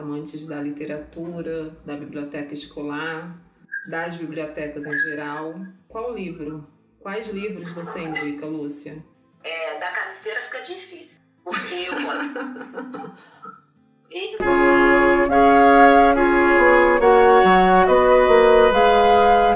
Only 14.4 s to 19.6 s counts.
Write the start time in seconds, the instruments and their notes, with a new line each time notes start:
14.40 bassoon C#3, clarinet F4, oboe G#4, flute C#5
15.27 bassoon C#4, clarinet G#4, oboe C#5, flute F5
16.15 clarinet F4, oboe G#4, flute C#5
16.57 bassoon B3
16.99 bassoon A#3, clarinet F#4, oboe C#5, flute F#5
17.43 bassoon F#3
17.86 bassoon B3, oboe B4, flute D#5
18.27 bassoon A#3
18.71 bassoon G#3, clarinet G#4, flute F5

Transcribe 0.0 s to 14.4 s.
amantes da literatura, da biblioteca escolar, das bibliotecas em geral. Qual livro Quais livros você indica, Lúcia? É, da cabeceira fica difícil, porque eu gosto. Mesmo